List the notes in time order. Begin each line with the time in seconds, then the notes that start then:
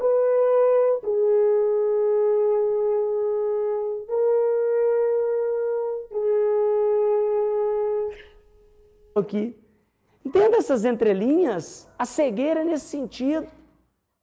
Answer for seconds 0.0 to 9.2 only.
0.00 B4
1.03 G#4
4.08 A#4
6.11 G#4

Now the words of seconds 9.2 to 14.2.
aqui, entenda essas entrelinhas, a cegueira nesse sentido.